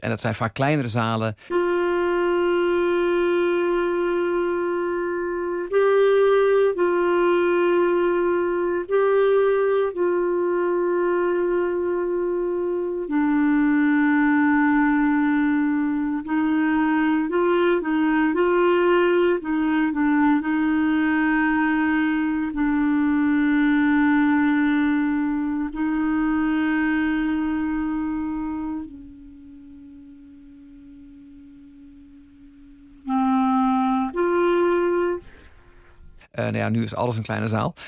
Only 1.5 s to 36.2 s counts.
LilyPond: \new Staff \with { instrumentName = "clarinet" } { \time 4/4 \tempo 4 = 57 f'1 | g'4 f'2 g'4 | f'2. d'4~ | d'2 dis'4 f'8 dis'8 |
f'4 dis'8 d'8 dis'2 | d'2. dis'4~ | dis'2 cis'2~ | cis'2 c'4 f'4 | }